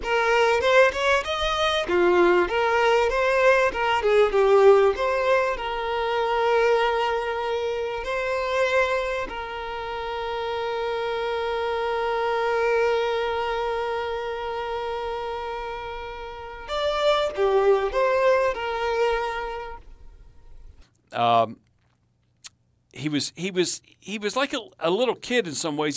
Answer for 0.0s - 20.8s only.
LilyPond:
\new Staff \with { instrumentName = "violin" } { \time 4/4 \tempo 4 = 97 ais'4 c''8 cis''8 dis''4 f'4 | ais'4 c''4 ais'8 gis'8 g'4 | c''4 ais'2.~ | ais'4 c''2 ais'4~ |
ais'1~ | ais'1~ | ais'2. d''4 | g'4 c''4 ais'2 | }